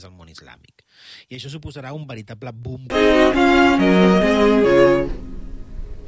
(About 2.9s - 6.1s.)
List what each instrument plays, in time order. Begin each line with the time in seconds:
2.90 cello C4, viola D#4, violin G#4 D#5
3.14 violin F#4
3.31 viola C#4, cello C#4, violin F4 F5
3.78 cello F#3, violin A#4 D#5
3.99 viola C4
4.14 viola A#3 C4
4.20 cello G#3, violin G#4
4.63 cello C#3, viola F4, violin C#5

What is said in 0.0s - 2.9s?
del món islàmic. I això suposarà un veritable boom